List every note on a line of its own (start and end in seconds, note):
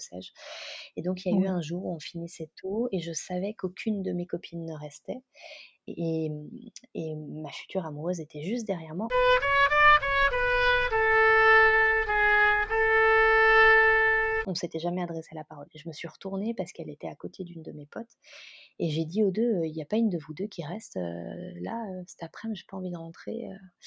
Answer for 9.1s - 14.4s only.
9.10 9.40 B4
9.41 9.69 C#5
9.69 9.99 D5
10.01 10.30 C#5
10.31 10.90 B4
10.90 12.06 A4
12.06 12.66 G#4
12.69 14.45 A4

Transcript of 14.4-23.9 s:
On s'était jamais adressé la parole. je me suis retournée parce qu'elle était à côté d'une de mes potes. Et j'ai dit aux deux, il n'y a pas une de vous deux qui reste là cet après-midi, j'ai pas envie de rentrer.